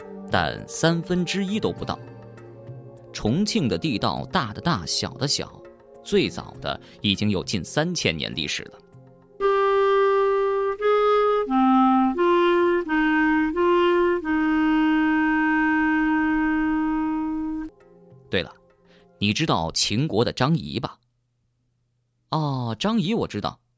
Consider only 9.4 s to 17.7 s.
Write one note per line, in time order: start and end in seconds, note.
9.40 10.78 G4
10.78 11.46 G#4
11.46 12.14 C4
12.14 12.83 F4
12.85 13.52 D#4
13.52 14.21 F4
14.21 17.66 D#4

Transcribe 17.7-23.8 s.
对了。你知道秦国的张仪吧？哦，张仪我知道，